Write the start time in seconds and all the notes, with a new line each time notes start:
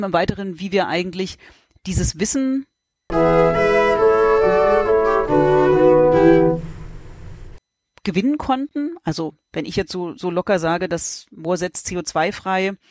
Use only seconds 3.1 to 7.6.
3.10 E3 B3 G#4 E5
3.54 G#3 E4 B4
3.96 A3 A4 C#5
4.40 F#3 F#4 D5
4.63 G#3
4.84 A3 E4 C#5
5.04 G4
5.26 D3 D4 F#4 B4
5.69 D#3 B3
6.11 E3 E4 G4